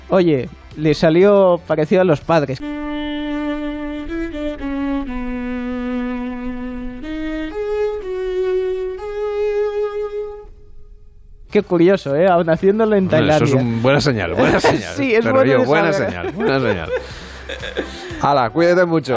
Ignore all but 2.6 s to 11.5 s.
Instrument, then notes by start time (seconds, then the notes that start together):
viola
2.60 D4
4.08 E4
4.32 D4
4.59 C#4
5.06 B3
7.02 D#4
7.51 G#4
8.02 F#4
8.97 G#4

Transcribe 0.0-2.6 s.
Oye, le salió parecido a los padres.